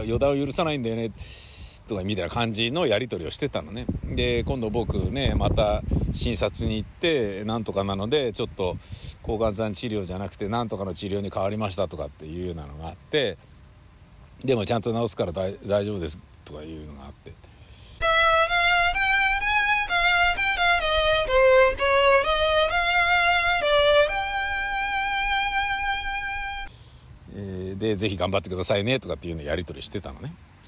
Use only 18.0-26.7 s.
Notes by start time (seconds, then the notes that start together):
18.01 E5
18.48 F5
18.94 G5
19.40 G#5
19.89 F5
20.37 G5
20.57 F5
20.80 D#5
21.27 C5
21.79 C#5
22.24 D#5
22.70 F5
23.61 D5
24.08 G5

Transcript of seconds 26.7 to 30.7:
えー、で、ぜひ頑張ってくださいねとかっていうのやり取りしてたのね。